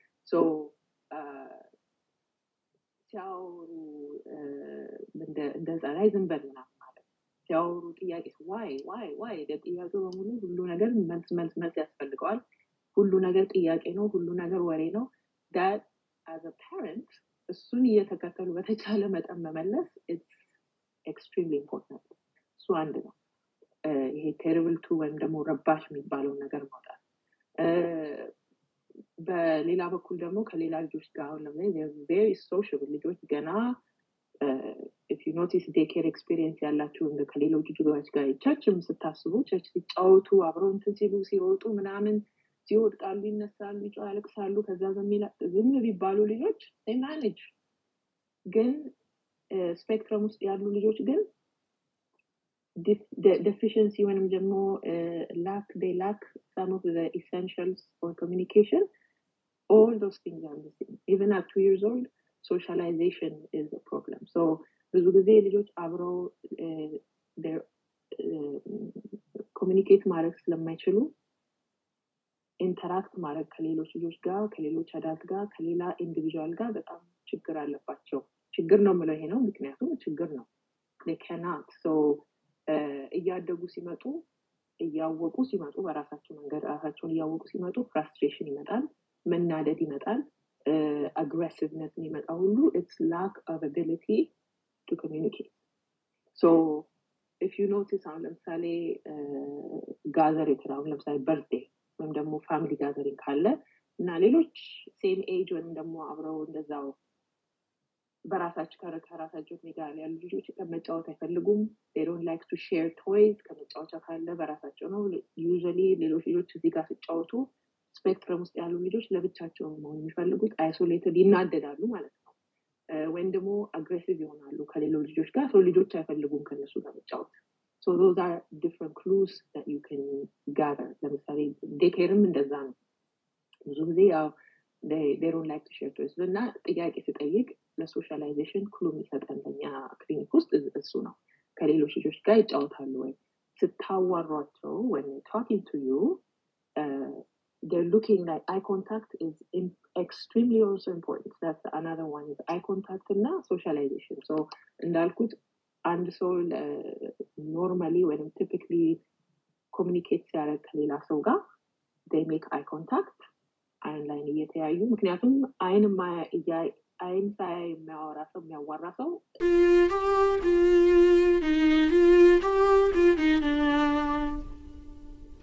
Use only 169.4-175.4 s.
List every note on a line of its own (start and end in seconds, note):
169.40 169.89 F4
169.89 170.39 G4
170.43 171.41 F4
171.41 171.90 D#4
171.90 172.40 F4
172.42 172.92 G4
172.94 173.17 F4
173.17 173.41 D#4
173.41 174.41 D4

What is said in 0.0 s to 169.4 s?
so ሲያወሩ እንደ ጸላይ ዝም በል ምናምን ሲያወሩ ጥያቄ why why why ጥያቄው በሙሉ ሁሉ ነገር መልስ መልስ መልስ ያስፈልገዋል ሁሉ ነገር ጥያቄ ነው ሁሉ ነገር ወሬ ነው። that as parent እሱን እየተከተሉ በተቻለ መጠን መመለስ extremely important እሱ አንድ ነው። ይሄ terrible two ወይም ደግሞ ረባሽ የሚባለውን ነገር ማውጣት። በሌላ በኩል ደግሞ ከሌላ ልጆች ጋር አሁን ለምሳሌ very sociable ልጆች ገና notice daycare experience ያላችሁ ከሌሎች ልጆች ጋር church ም ስታስቡ church ሲጫወቱ አብረው እንትን ሲሉ ሲወጡ ምናምን ይወድቃሉ ይነሳሉ ይጮሃሉ ያለቅሳሉ ከዛ ዝም ቢባሉ ልጆች manage ግን spectrum ውስጥ ያሉ ልጆች ግን deficiency ወይንም ደግሞ they lack some of the essentials for communication all those things are missing even at two years old socialization is a problem so ብዙ ጊዜ ልጆች አብረው communicate ማድረግ ስለማይችሉ interact ማድረግ ከሌሎች ልጆች ጋር ከሌሎች adult ጋር ከሌላ individual ጋር በጣም ችግር አለባቸው። ችግር ነው ምለው ይሄ ነው ምክንያቱም ችግር ነው። ከናት እያደጉ ሲመጡ እያወቁ ሲመጡ በራሳቸው መንገድ ራሳቸውን እያወቁ ሲመጡ frustration ይመጣል መናደድ ይመጣል aggressive ነት የሚመጣ ሁሉ it's lack of ability to communicate so if you notice አሁን ለምሳሌ gather አሁን ለምሳሌ birthday ወይም ደግሞ family gathering ካለ እና ሌሎች same age ወይም ደግሞ አብረው እንደዛው በራሳቸው ከራሳቸው እድሜ ያሉ ልጆች መጫወት አይፈልጉም። they don't like to share toys ከመጫወቻ ካለ በራሳቸው ነው። usually ሌሎች ልጆች እዚህ ጋር ሲጫወቱ spectrum ውስጥ ያሉ ልጆች ለብቻቸው መሆን የሚፈልጉት። isolated ይናደዳሉ ማለት ነው። ወይም ደግሞ aggressive ይሆናሉ ከሌሎች ልጆች ጋር። ሰው ልጆች አይፈልጉም ከነሱ ጋር መጫወት So those are different clues that you can gather. ለምሳሌ ዴኬርም እንደዛ ነው። ብዙ ጊዜ ያው they don't like to share toys እና ጥያቄ ስጠይቅ ለሶሻላይዜሽን ክሉ የሚሰጠን በኛ ክሊኒክ ውስጥ እሱ ነው። ከሌሎች ልጆች ጋር ይጫወታሉ ወይ ስታዋሯቸው when they're talking to you uh, they're looking like eye contact is in, extremely also important. That's another one is eye contact እና socialization. So እንዳልኩት አንድ ሰው ኖርማሊ ወይም ቲፒክሊ communicate ሲያደርግ ከሌላ ሰው ጋር make eye contact አይን ላይን እየተያዩ ምክንያቱም አይን አይን ሳያ የሚያወራ ሰው የሚያዋራ ሰው